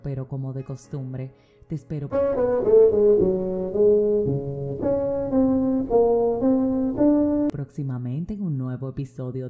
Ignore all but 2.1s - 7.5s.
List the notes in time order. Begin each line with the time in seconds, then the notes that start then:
2.11 C#4
2.36 B3
2.64 A3
2.91 G#3
3.19 F#3
3.73 G#3
4.25 C#3
4.81 C#4
5.30 C4
5.90 A#3
6.40 C4
6.97 D4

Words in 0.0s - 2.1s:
pero como de costumbre, te espero